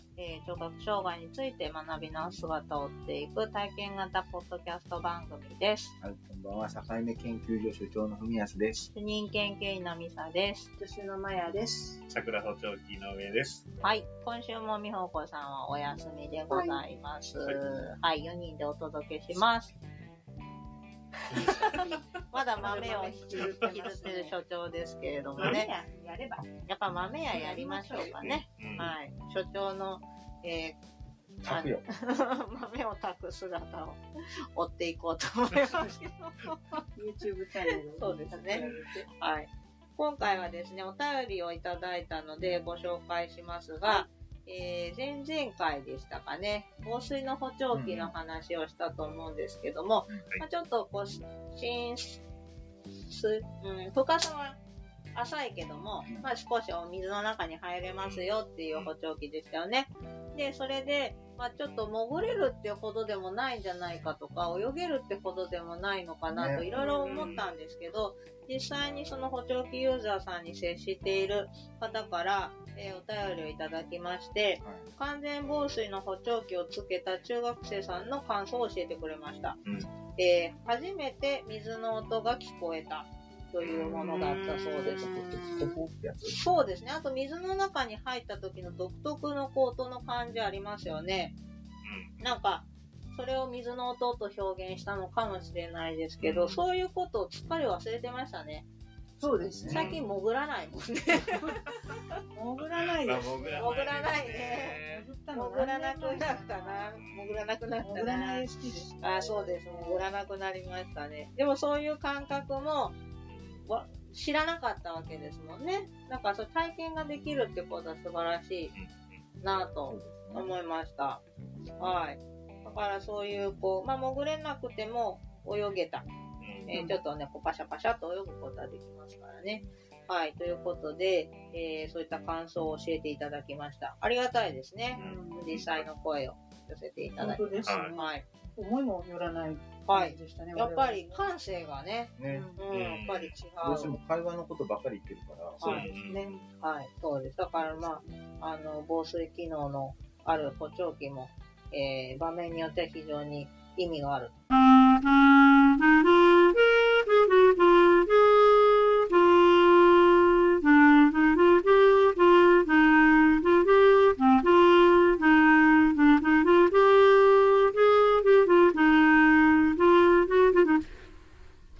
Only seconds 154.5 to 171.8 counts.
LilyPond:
\new Staff \with { instrumentName = "clarinet" } { \time 4/4 \tempo 4 = 118 c'4 cis'4. dis'8 f'4 | ais'4 gis'8 fis'8 f'4 gis'4~ | gis'4 f'2. | d'4 dis'8 f'8 g'4 f'4 |
dis'4. f'8 g'4 c'8 f'8~ | f'4 dis'4. d'8 dis'8 f'8 | g'2 gis'4 g'8 f'8 | dis'2 f'4 fis'8 f'16 dis'16 | }